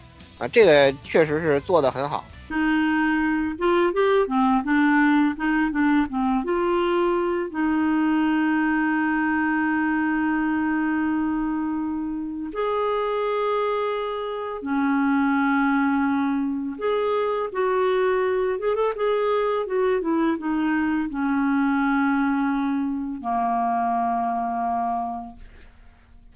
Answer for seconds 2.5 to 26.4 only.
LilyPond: \new Staff \with { instrumentName = "clarinet" } { \time 4/4 \tempo 4 = 84 dis'4. f'8 g'8 c'8 d'4 | dis'8 d'8 c'8 f'4. dis'4~ | dis'1~ | dis'2 gis'2~ |
gis'4 cis'2. | gis'4 fis'4. gis'16 a'16 gis'4 | fis'8 e'8 dis'4 cis'2~ | cis'4 ais2. | }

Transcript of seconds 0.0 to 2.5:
啊，这个确实是做的很好。